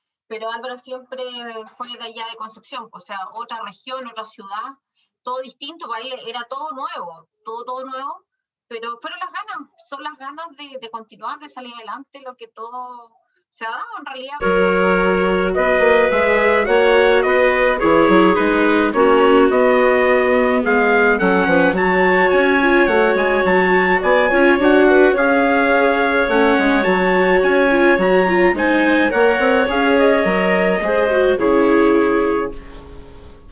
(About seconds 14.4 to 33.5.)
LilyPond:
<<
  \new Staff \with { instrumentName = "trumpet" } { \time 4/4 \tempo 4 = 106 cis''2 dis''4 e''4 | fis''4 dis''4 cis''4 b'4 | cis''4 dis''2 f''4 | fis''4 a''4 gis''4 fis''8 gis''8 |
a''4 gis''4 fis''4 f''4~ | f''4 fis''4 a''4 gis''4 | ais''4 gis''4 fis''4 f''8 dis''8~ | dis''2 cis''2 | }
  \new Staff \with { instrumentName = "clarinet" } { \time 4/4 ais'2 b'2 | cis''4 b'4 gis'2 | fis'2. gis'4 | a'8 b'8 cis''2.~ |
cis''4 d''8 cis''4 b'8 cis''4~ | cis''1~ | cis''4 c''4 cis''2~ | cis''4 c''4 gis'2 | }
  \new Staff \with { instrumentName = "viola" } { \time 4/4 fis'2. gis'4 | fis'2 e'4 dis'4 | cis'4 b2. | cis'4 fis'4. f'8 fis'4~ |
fis'4. f'8 fis'4 gis'4~ | gis'4 cis'4 fis'4. f'8 | fis'8 f'8 dis'4 ais'4 gis'4 | ais'4 gis'8 fis'8 e'2 | }
  \new Staff \with { instrumentName = "bassoon" } { \time 4/4 fis2 b8 ais8 gis4 | ais4 b4 e8 fis8 gis4 | ais4 b2 gis4 | fis8 f8 fis4 cis'4 a8 gis8 |
fis4 b8 cis'8 d'4 cis'4~ | cis'4 a8 gis8 fis4 cis'4 | fis4 gis4 ais8 c'8 cis'4 | fis4 gis4 cis2 | }
>>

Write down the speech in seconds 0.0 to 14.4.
pero Álvaro siempre fue de allá de Concepción, o sea, otra región, otra ciudad, todo distinto, para él era todo nuevo, todo, todo nuevo, pero fueron las ganas, son las ganas de, de continuar, de salir adelante, lo que todo se ha dado en realidad